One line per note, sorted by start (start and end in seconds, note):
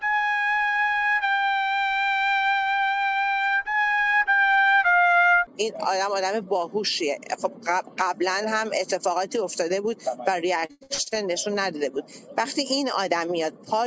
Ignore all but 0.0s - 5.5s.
0.00 1.21 G#5
1.21 3.63 G5
3.64 4.25 G#5
4.26 4.84 G5
4.84 5.44 F5